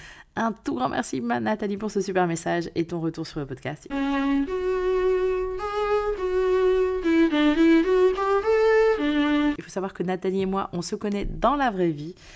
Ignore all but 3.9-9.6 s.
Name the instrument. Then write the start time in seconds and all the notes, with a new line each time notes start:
viola
3.90 C#4
4.47 F#4
5.58 G#4
6.18 F#4
7.03 E4
7.31 D4
7.55 E4
7.84 F#4
8.16 G4
8.43 A4
8.98 D4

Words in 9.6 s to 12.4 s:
Il faut savoir que Nathalie et moi, on se connaît dans la vraie vie